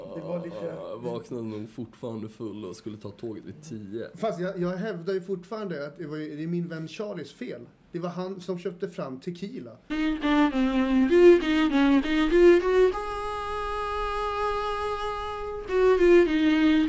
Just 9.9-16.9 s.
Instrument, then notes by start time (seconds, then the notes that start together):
viola
9.90 D#4
10.22 D4
10.51 C4
11.09 F4
11.41 D#4
11.70 C#4
12.03 D#4
12.30 F4
12.60 F#4
12.92 G#4
15.69 F#4
15.98 F4
16.26 D#4